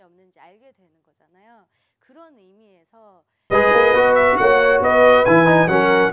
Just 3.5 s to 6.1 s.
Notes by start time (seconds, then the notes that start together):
3.50 G#3 G#4 B4 D#5
3.73 A#3
3.93 B3 F#4
4.15 E5
4.37 A#3 C#5 F#5
4.80 B3 B4 D#5
5.25 E3 E4 G#5
5.46 D#4
5.67 F#3 C#4 A#4 F#5